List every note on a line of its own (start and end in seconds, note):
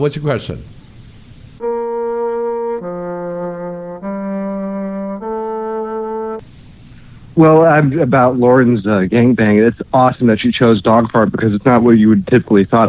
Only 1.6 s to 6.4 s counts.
1.60 2.79 A#3
2.79 3.99 F3
4.01 5.19 G3
5.19 6.39 A3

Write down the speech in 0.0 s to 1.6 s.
What's your question?